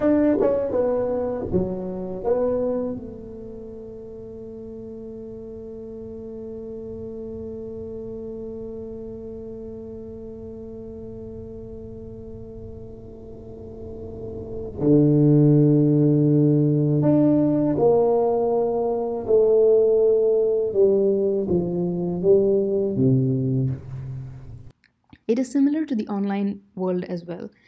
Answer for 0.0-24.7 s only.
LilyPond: \new Staff \with { instrumentName = "tuba" } { \time 4/4 \tempo 4 = 81 d'8 cis'8 b4 fis4 b4 | a1~ | a1~ | a1~ |
a1 | d2. d'4 | ais2 a2 | g4 f4 g4 c4 | }